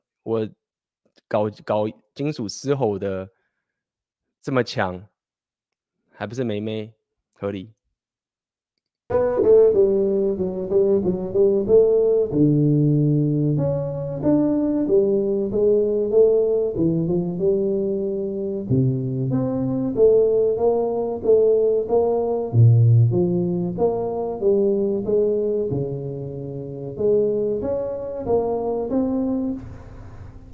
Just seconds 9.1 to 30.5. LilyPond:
\new Staff \with { instrumentName = "tuba" } { \time 4/4 \tempo 4 = 94 b8 a8 g4 fis8 g8 fis8 g8 | a4 d2 cis'4 | d'4 g4 gis4 a4 | e8 f8 g2 c4 |
c'4 a4 ais4 a4 | ais4 ais,4 f4 ais4 | g4 gis4 cis2 | gis4 cis'4 ais4 c'4 | }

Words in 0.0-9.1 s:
我搞搞金属嘶吼的这么强，还不是妹妹合理？